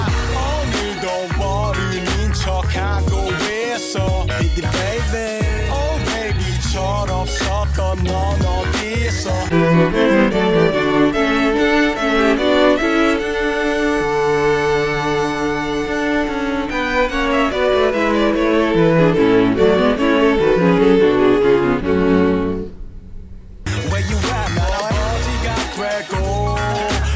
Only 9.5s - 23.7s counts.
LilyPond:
<<
  \new Staff \with { instrumentName = "violin" } { \time 4/4 \tempo 4 = 146 b'4 c''4 d''2 | e''4 fis''4 e''4 d''4 | e''4 fis''2.~ | fis''1~ |
fis''4. g''4 fis''8 e''8 d''8~ | d''8 e''8 d''8 cis''4 b'4 a'8~ | a'8 d''4 cis''4 b'4 a'8~ | a'8 gis'4. fis'2 | }
  \new Staff \with { instrumentName = "violin" } { \time 4/4 g'8 fis'8 e'4 a'8 g'8 fis'4 | a'2~ a'8 g'8 fis'4 | a'1~ | a'1~ |
a'4. b'4 cis''4 b'8~ | b'2 a'4 gis'8 e'8~ | e'8 fis'4 e'8 a'4 gis'4 | fis'4 f'4 cis'2 | }
  \new Staff \with { instrumentName = "viola" } { \time 4/4 e'8 d'8 c'8 b8 a4 d'4 | cis'4 d'4 cis'4 d'4 | e'4 d'2.~ | d'1~ |
d'2~ d'8 cis'4 fis'8~ | fis'8 e'2~ e'8 d'8 cis'8~ | cis'8 a8 b8 cis'4 fis'8 cis'4 | d'4 cis'8 b8 a2 | }
  \new Staff \with { instrumentName = "cello" } { \time 4/4 e4 a8 g8 fis8 e8 d4 | a4 d'4 a4 b4 | cis'4 d'2 d4~ | d2.~ d8 d'8~ |
d'8 cis'4 b4 ais4 b8 | a8 gis4 a4 e4 a,8~ | a,8 fis8 gis8 a4 dis8 f8 fis8 | b,4 cis4 fis,2 | }
>>